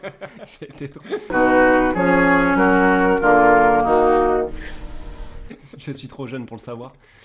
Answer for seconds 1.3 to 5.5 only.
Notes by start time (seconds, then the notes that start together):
1.30 B2 D#4 F#4 B4
1.94 F3 C#4 G#4 C#5
2.55 F#3 F#4 A#4
3.20 D3 A#3 F4
3.82 D#3 D#4 F#4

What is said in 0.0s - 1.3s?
J'ai été trop-